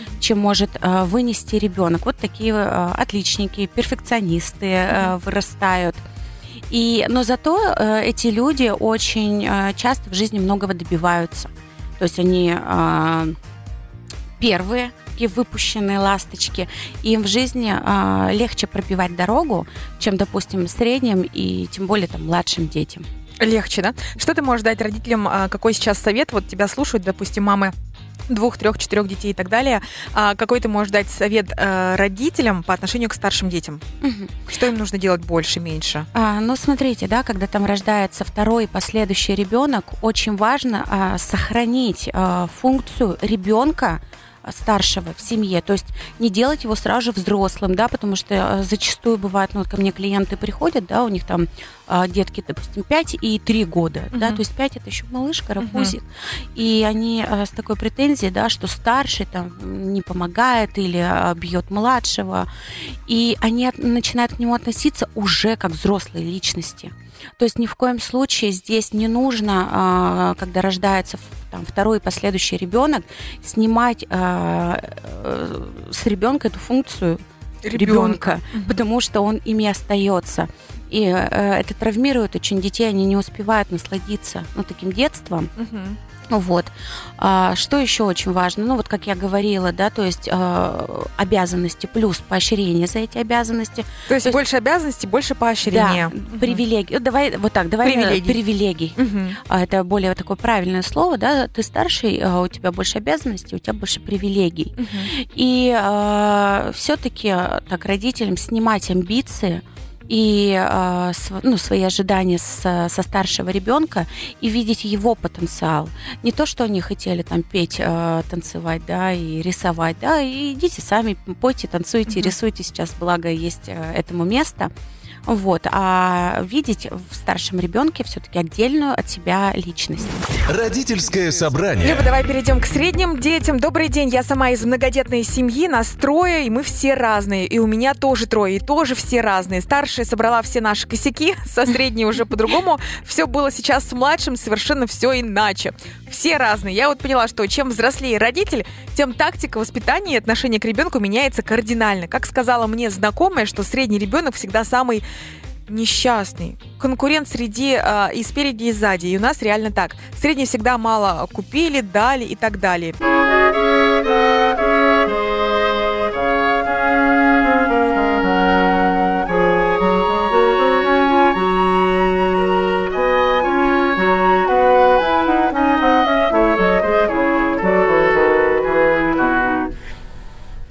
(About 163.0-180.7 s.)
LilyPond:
<<
  \new Staff \with { instrumentName = "flute" } { \time 4/4 \tempo 4 = 115 cis''8 dis''8 e''4 fis''4 e''4 | dis''2 f''2~ | f''2 fis''2 | gis''4 ais''2 gis''4 |
ais''2. gis''4~ | gis''4 ais''4 fis''4 gis''8 fis''8 | gis''8 fis''8 e''4 dis''4 cis''4 | d''8 cis''8 b'2. | }
  \new Staff \with { instrumentName = "oboe" } { \time 4/4 gis'4 cis''4 dis''4 cis''4 | c''2 cis''4 gis'4~ | gis'4 ais'2. | cis''1~ |
cis''2 ais'4 dis''4 | cis''2 b'2 | dis''4. cis''4 c''8 gis'4 | a'2 gis'4 fis'4 | }
  \new Staff \with { instrumentName = "clarinet" } { \time 4/4 e'8 fis'8 gis'4 a'4 gis'4~ | gis'2. cis'4~ | cis'1 | gis'2 fis'4. f'8 |
fis'1 | f'4 fis'2 e'4 | dis'4 cis'8 e'8 a'8 gis'8 e'4 | fis'2~ fis'8 e'4 dis'8 | }
  \new Staff \with { instrumentName = "bassoon" } { \time 4/4 cis4 cis'4 c'4 cis'4 | gis2 cis4 cis'4~ | cis'8 c'8 ais8 gis8 fis2 | f4 fis8 gis8 ais8 c'8 cis'4 |
fis2. b4 | cis'4 fis4 b4 e'8 dis'8 | cis'8 c'8 cis'8 a8 fis8 gis8 cis4 | fis8 e8 dis4 e4 b,4 | }
>>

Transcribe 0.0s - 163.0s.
чем может э, вынести ребенок. Вот такие э, отличники, перфекционисты э, вырастают. И, но зато э, эти люди очень э, часто в жизни многого добиваются. То есть они э, первые такие выпущенные ласточки. Им в жизни э, легче пробивать дорогу, чем, допустим, средним и тем более там младшим детям. Легче, да? Что ты можешь дать родителям? А, какой сейчас совет? Вот тебя слушают, допустим, мамы двух, трех, четырех детей и так далее. А какой ты можешь дать совет э, родителям по отношению к старшим детям? Угу. Что им нужно делать больше, меньше? А, ну, смотрите, да, когда там рождается второй и последующий ребенок, очень важно а, сохранить а, функцию ребенка старшего в семье, то есть не делать его сразу же взрослым, да, потому что э, зачастую бывает, ну вот ко мне клиенты приходят, да, у них там а, детки, допустим, 5 и 3 года, uh-huh. да, то есть 5 это еще малышка, рапузик, uh-huh. и они а, с такой претензией, да, что старший там не помогает или а, бьет младшего, и они начинают к нему относиться уже как взрослые личности. То есть ни в коем случае здесь не нужно, а, когда рождается там, второй и последующий ребенок, снимать а, э, с ребенка эту функцию ребенка, потому что он ими остается. И э, это травмирует очень детей, они не успевают насладиться ну, таким детством. Угу. Вот. А, что еще очень важно? Ну, вот как я говорила, да, то есть э, обязанности плюс поощрение за эти обязанности. То есть, то больше есть, обязанностей, больше поощрения. Да, угу. Давай вот так, давай привилегий. привилегий. Угу. Это более такое правильное слово, да. Ты старший, у тебя больше обязанностей, у тебя больше привилегий. Угу. И э, все-таки так родителям снимать амбиции и э, ну, свои ожидания с, со старшего ребенка и видеть его потенциал. Не то, что они хотели там петь, э, танцевать, да, и рисовать, да, и идите сами, пойте, танцуйте, mm-hmm. рисуйте, сейчас, благо, есть э, этому место. Вот, а видеть в старшем ребенке все-таки отдельную от себя личность. Родительское собрание. Люба, давай перейдем к средним детям. Добрый день, я сама из многодетной семьи, нас трое, и мы все разные. И у меня тоже трое, и тоже все разные. Старшая собрала все наши косяки, со средней уже по-другому. Все было сейчас с младшим совершенно все иначе. Все разные. Я вот поняла, что чем взрослее родитель, тем тактика воспитания и отношения к ребенку меняется кардинально. Как сказала мне знакомая, что средний ребенок всегда самый несчастный. Конкурент среди э, и спереди, и сзади. И у нас реально так. Средний всегда мало купили, дали и так далее.